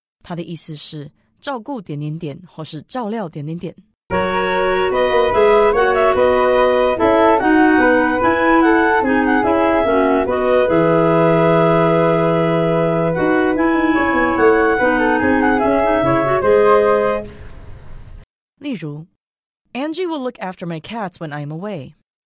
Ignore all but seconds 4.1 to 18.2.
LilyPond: <<
  \new Staff \with { instrumentName = "clarinet" } { \time 4/4 \tempo 4 = 146 cis''2 dis''4 e''4 | fis''8 e''8 dis''2 e''4 | fis''2 gis''4 fis''4 | gis''8 fis''8 e''2 dis''4 |
e''1~ | e''2 fis''4 gis''4~ | gis''4 fis''2 gis''8 fis''8 | e''2 dis''2 | }
  \new Staff \with { instrumentName = "flute" } { \time 4/4 ais'2 b'2 | cis''4 b'2 a'4 | fis'4 b'2 a'4 | gis'2 fis'4 b'4~ |
b'1~ | b'1 | cis''2 b'8 a'8 gis'4~ | gis'4 cis''4 c''2 | }
  \new Staff \with { instrumentName = "clarinet" } { \time 4/4 fis'2. gis'4 | fis'2. e'4 | dis'2 e'2 | dis'4 e'4 cis'4 fis'4 |
gis'1~ | gis'2 fis'4 e'4~ | e'2 dis'2 | cis'8 dis'8 e'8 fis'8 gis'2 | }
  \new Staff \with { instrumentName = "tuba" } { \time 4/4 fis2 b8 ais8 gis4 | ais4 b2 cis'4 | dis'4 b4 e'2 | c'4 cis'4 ais4 b4 |
e1~ | e2 dis'4 e'8 dis'8 | cis'8 b8 a4 b4 c'4 | cis'4 cis4 gis2 | }
>>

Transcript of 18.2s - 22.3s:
例如，Angie will look after my cats when I'm away.